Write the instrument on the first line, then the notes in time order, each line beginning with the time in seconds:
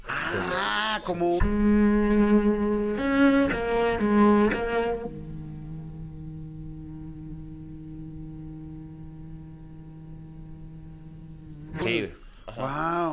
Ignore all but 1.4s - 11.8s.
cello
1.41 G#3
2.97 C#4
3.52 A#3
3.99 G#3
4.53 A#3
5.05 D#3